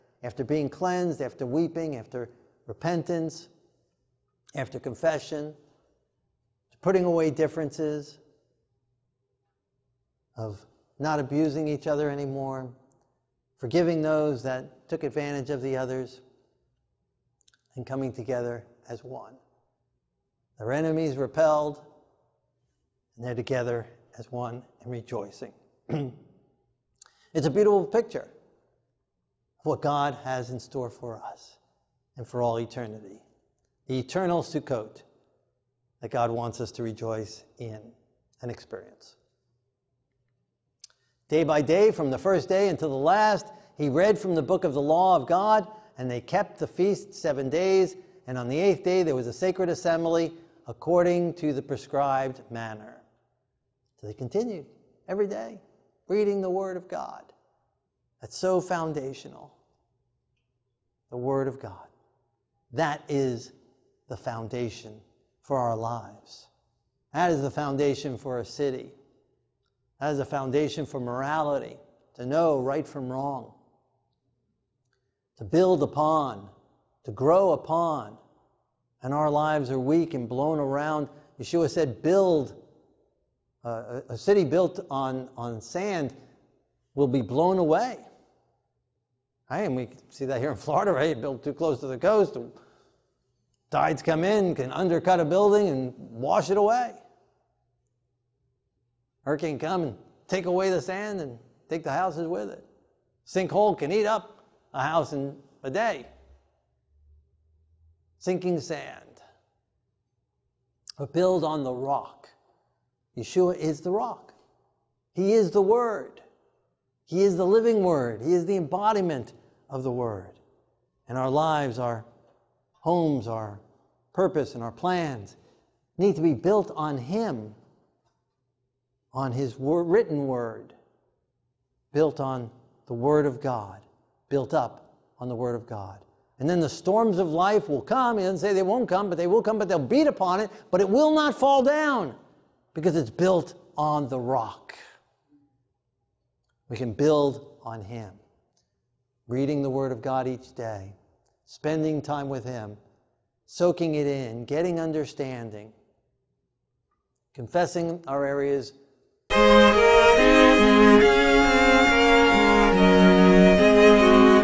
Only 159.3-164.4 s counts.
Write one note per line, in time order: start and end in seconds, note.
159.30 159.73 G#3
159.30 160.14 G#4
159.30 159.74 C5
159.30 161.00 D#5
159.73 160.16 A#3
159.73 160.17 A#4
160.16 160.57 C4
160.16 160.58 D#4
160.16 161.88 G#4
160.57 161.00 G#3
160.57 161.01 C4
161.00 163.56 C#4
161.00 161.44 C#4
161.00 162.72 F5
161.44 161.87 C4
161.88 162.31 A#3
161.88 163.57 A#4
162.33 162.72 G#3
162.72 163.57 F#3
162.72 164.43 D#5
163.56 164.43 G#3
163.56 164.42 C4
163.56 164.00 G#4
164.01 164.43 F#4